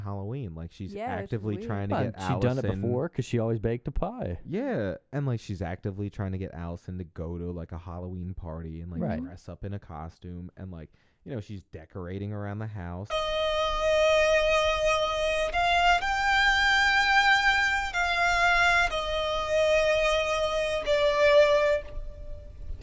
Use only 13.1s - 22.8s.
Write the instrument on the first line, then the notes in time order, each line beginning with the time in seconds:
violin
13.10 D#5
15.52 F5
16.01 G5
17.93 F5
18.90 D#5
20.85 D5